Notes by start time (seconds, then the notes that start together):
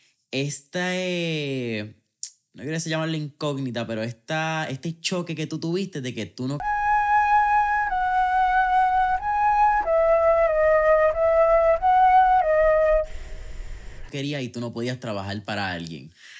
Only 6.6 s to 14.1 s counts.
6.60 G#5
7.88 F#5
9.19 G#5
9.84 E5
10.47 D#5
11.13 E5
11.78 F#5
12.41 D#5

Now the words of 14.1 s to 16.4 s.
querías y tú no podías trabajar para alguien.